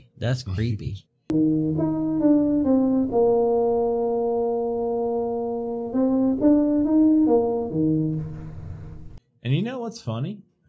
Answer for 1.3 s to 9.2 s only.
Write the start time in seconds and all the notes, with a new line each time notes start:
1.30 D#3
1.78 D#4
2.20 D4
2.64 C4
3.11 A#3
5.92 C4
6.40 D4
6.84 D#4
7.26 A#3
7.70 D#3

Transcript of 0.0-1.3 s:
That's creepy.